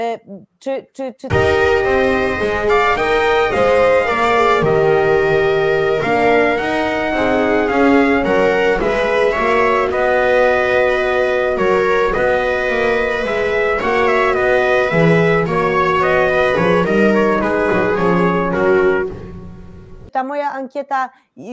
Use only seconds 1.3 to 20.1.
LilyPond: <<
  \new Staff \with { instrumentName = "trumpet" } { \time 4/4 \tempo 4 = 108 dis''2~ dis''8 f''8 g''4 | f''2 dis''2~ | dis''8 f''4 fis''2 f''8~ | f''8 fis''4 e''2 dis''8~ |
dis''2~ dis''8 cis''4 dis''8~ | dis''4. e''4 fis''8 e''8 dis''8~ | dis''8 e''4 cis''4 dis''4 cis''8 | dis''8 cis''8 b'4 cis''4 ais'4 | }
  \new Staff \with { instrumentName = "viola" } { \time 4/4 ais'4 c''4. d''8 dis''4~ | dis''4 d''4 ais'2~ | ais'2~ ais'8 gis'4.~ | gis'8 ais'4 b'4 cis''4 b'8~ |
b'2~ b'8 ais'4 b'8~ | b'2~ b'8 cis''4 b'8~ | b'4. cis''4. b'4 | ais'4 gis'2 fis'4 | }
  \new Staff \with { instrumentName = "horn" } { \time 4/4 g'2 gis'4 ais'4 | c''4 ais'8 gis'8 g'2~ | g'8 d'4 dis'2 cis'8~ | cis'4. gis'4 fis'4.~ |
fis'1~ | fis'4. gis'4 fis'4.~ | fis'8 gis'4 fis'2 gis'8 | dis'2 cis'2 | }
  \new Staff \with { instrumentName = "double bass" } { \time 4/4 dis'4 c'4 gis4 dis'4 | gis4 ais4 dis2~ | dis8 ais4 dis'4 c'4 cis'8~ | cis'8 fis4 gis4 ais4 b8~ |
b2~ b8 fis4 b8~ | b8 ais4 gis4 ais4 b8~ | b8 e4 ais4 b4 f8 | g4 gis8 fis8 f4 fis4 | }
>>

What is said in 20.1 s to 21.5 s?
ta moja ankieta,